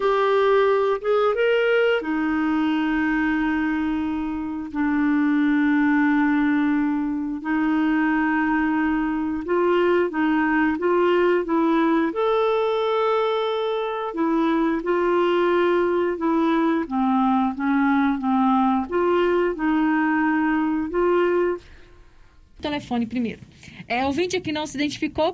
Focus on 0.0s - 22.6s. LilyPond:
\new Staff \with { instrumentName = "clarinet" } { \time 4/4 \tempo 4 = 89 g'4. gis'8 ais'4 dis'4~ | dis'2. d'4~ | d'2. dis'4~ | dis'2 f'4 dis'4 |
f'4 e'4 a'2~ | a'4 e'4 f'2 | e'4 c'4 cis'4 c'4 | f'4 dis'2 f'4 | }